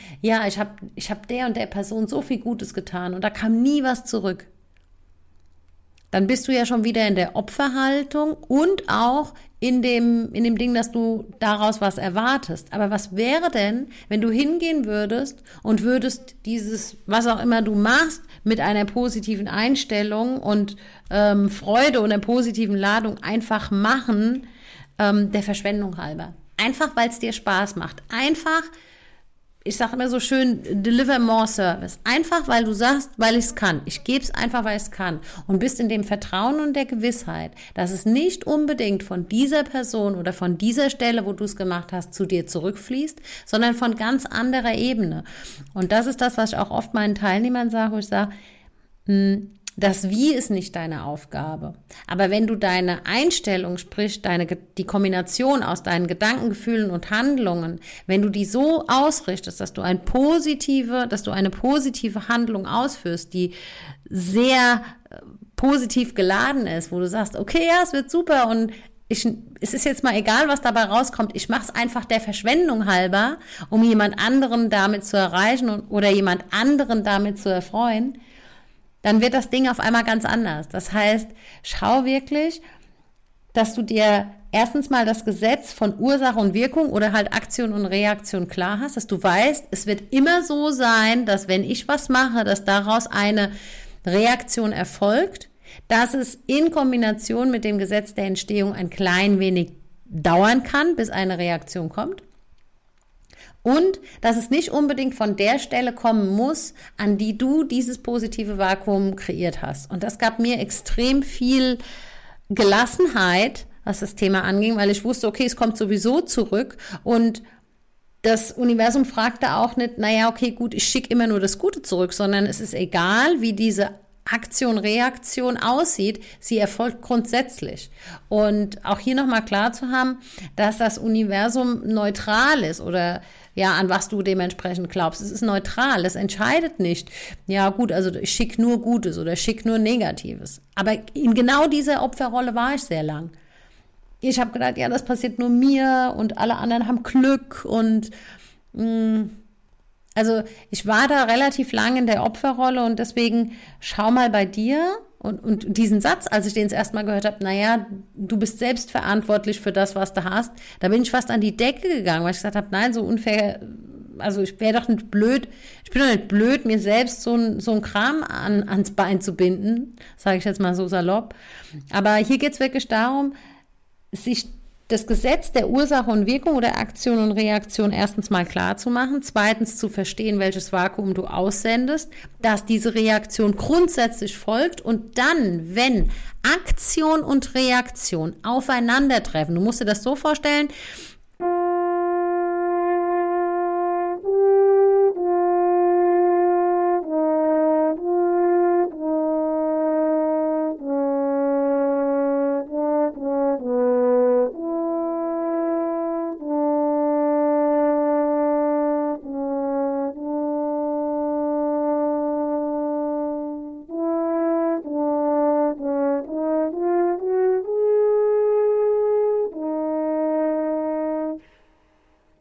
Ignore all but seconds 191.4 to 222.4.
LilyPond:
\new Staff \with { instrumentName = "horn" } { \time 4/4 \tempo 4 = 64 f'2. g'4 | f'2 dis'4 f'4 | dis'2 cis'2 | d'8 cis'8 b4 e'2 |
d'2. cis'4 | d'1 | e'4 d'4 cis'8 dis'8 f'8 fis'8 | gis'2 dis'2 | }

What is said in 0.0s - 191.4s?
ja, ich habe ich hab der und der Person so viel Gutes getan und da kam nie was zurück dann bist du ja schon wieder in der Opferhaltung und auch in dem, in dem Ding, dass du daraus was erwartest. Aber was wäre denn, wenn du hingehen würdest und würdest dieses, was auch immer du machst, mit einer positiven Einstellung und ähm, Freude und einer positiven Ladung einfach machen, ähm, der Verschwendung halber. Einfach, weil es dir Spaß macht. Einfach, ich sage immer so schön, deliver more service. Einfach, weil du sagst, weil ich es kann. Ich gebe es einfach, weil ich es kann. Und bist in dem Vertrauen und der Gewissheit, dass es nicht unbedingt von dieser Person oder von dieser Stelle, wo du es gemacht hast, zu dir zurückfließt, sondern von ganz anderer Ebene. Und das ist das, was ich auch oft meinen Teilnehmern sage, wo ich sage, hm, das Wie ist nicht deine Aufgabe. Aber wenn du deine Einstellung, sprich deine, die Kombination aus deinen Gedanken, Gefühlen und Handlungen, wenn du die so ausrichtest, dass du ein positive, dass du eine positive Handlung ausführst, die sehr äh, positiv geladen ist, wo du sagst, okay, ja, es wird super und ich, es ist jetzt mal egal, was dabei rauskommt. Ich mache es einfach der Verschwendung halber, um jemand anderen damit zu erreichen oder jemand anderen damit zu erfreuen dann wird das Ding auf einmal ganz anders. Das heißt, schau wirklich, dass du dir erstens mal das Gesetz von Ursache und Wirkung oder halt Aktion und Reaktion klar hast, dass du weißt, es wird immer so sein, dass wenn ich was mache, dass daraus eine Reaktion erfolgt, dass es in Kombination mit dem Gesetz der Entstehung ein klein wenig dauern kann, bis eine Reaktion kommt. Und dass es nicht unbedingt von der Stelle kommen muss, an die du dieses positive Vakuum kreiert hast. Und das gab mir extrem viel Gelassenheit, was das Thema anging, weil ich wusste, okay, es kommt sowieso zurück und das Universum fragte auch nicht, naja, okay, gut, ich schicke immer nur das Gute zurück, sondern es ist egal, wie diese Aktion, Reaktion aussieht, sie erfolgt grundsätzlich. Und auch hier nochmal klar zu haben, dass das Universum neutral ist oder ja, an was du dementsprechend glaubst. Es ist neutral, es entscheidet nicht, ja gut, also ich schicke nur Gutes oder schick nur Negatives. Aber in genau dieser Opferrolle war ich sehr lang. Ich habe gedacht, ja, das passiert nur mir und alle anderen haben Glück und mh, mm, also ich war da relativ lang in der Opferrolle und deswegen schau mal bei dir und, und diesen Satz, als ich den das erste Mal gehört habe, naja, du bist selbst verantwortlich für das, was du hast, da bin ich fast an die Decke gegangen, weil ich gesagt habe, nein, so unfair, also ich wäre doch nicht blöd, ich bin doch nicht blöd, mir selbst so ein, so ein Kram an, ans Bein zu binden, sage ich jetzt mal so salopp. Aber hier geht's wirklich darum, sich das Gesetz der Ursache und Wirkung oder Aktion und Reaktion erstens mal klar zu machen, zweitens zu verstehen, welches Vakuum du aussendest, dass diese Reaktion grundsätzlich folgt und dann, wenn Aktion und Reaktion aufeinandertreffen, du musst dir das so vorstellen,